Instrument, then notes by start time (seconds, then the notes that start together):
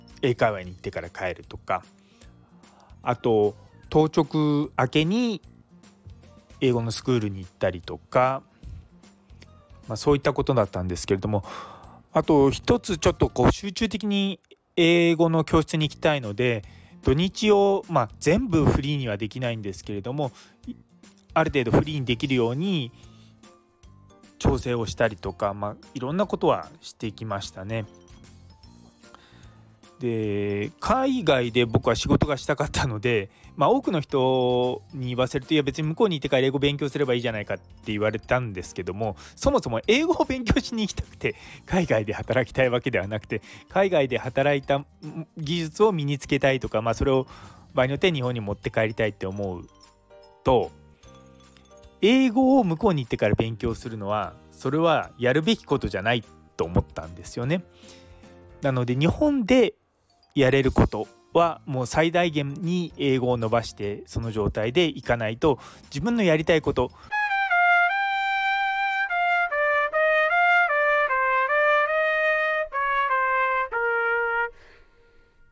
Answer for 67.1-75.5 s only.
trumpet
67.10 G#5
67.29 G5
67.49 F5
67.89 G5
69.09 F5
69.50 D5
69.92 D#5
70.29 F5
70.68 D5
71.09 C5
71.48 D5
71.87 D#5
72.72 C#5
73.09 C5
73.72 A#4